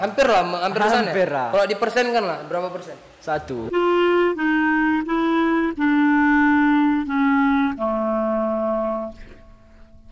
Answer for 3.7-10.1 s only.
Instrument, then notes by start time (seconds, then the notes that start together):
clarinet
3.70 F4
4.35 D#4
5.05 E4
5.77 D4
7.06 C#4
7.77 A3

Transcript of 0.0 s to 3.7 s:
hampir lah hampir ya? Hampir lah. kalau di persen kan lah berapa persen Satu.